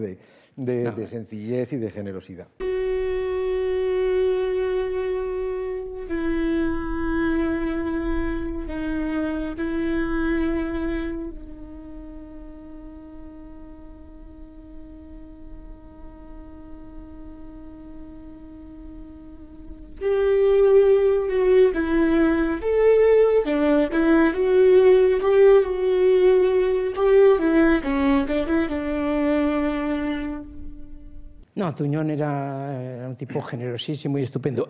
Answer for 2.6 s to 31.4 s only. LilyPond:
\new Staff \with { instrumentName = "viola" } { \time 4/4 \tempo 4 = 69 fis'1 | e'2. dis'4 | e'2 dis'2~ | dis'1~ |
dis'1 | g'4. fis'8 e'4 a'4 | d'8 e'8 fis'4 g'8 fis'4. | g'8 e'8 cis'8 d'16 e'16 d'2 | }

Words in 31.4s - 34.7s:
No, Tuñón era, un tipo generosísimo y estupendo.